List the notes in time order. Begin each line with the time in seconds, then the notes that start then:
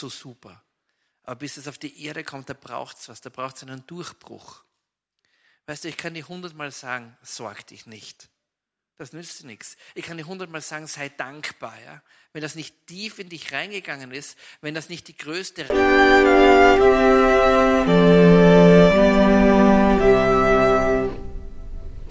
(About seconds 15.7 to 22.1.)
15.70 B3 D4 G4 G5
16.25 F5
16.78 C4 E5
17.85 F3 A4 D5
18.90 G3 B3 G4
19.99 C3 G3 E5